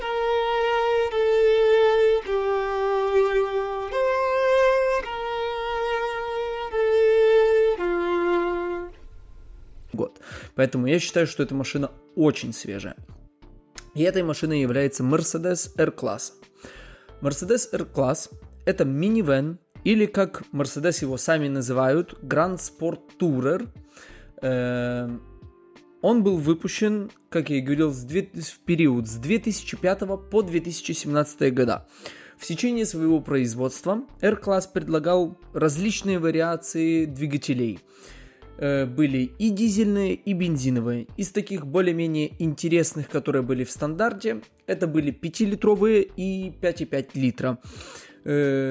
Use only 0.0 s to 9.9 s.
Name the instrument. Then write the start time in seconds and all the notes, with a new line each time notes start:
violin
0.00 A#4
1.11 A4
2.26 G4
3.91 C5
5.04 A#4
6.70 A4
7.77 F4